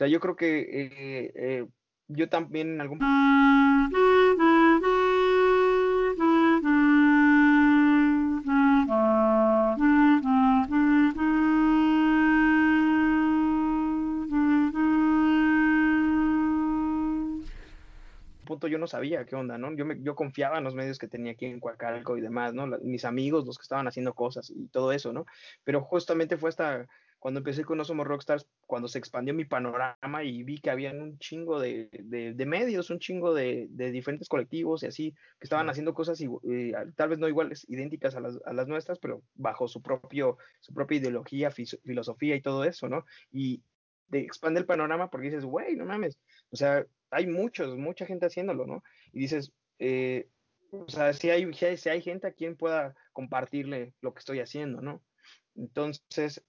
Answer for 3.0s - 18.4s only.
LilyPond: \new Staff \with { instrumentName = "clarinet" } { \time 4/4 \tempo 4 = 133 cis'2 fis'4 e'4 | fis'2. e'4 | d'1 | cis'4 a2 d'4 |
c'4 d'4 dis'2~ | dis'1~ | dis'4 d'4 dis'2~ | dis'1 | }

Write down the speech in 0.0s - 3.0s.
sea, yo creo que yo también en algún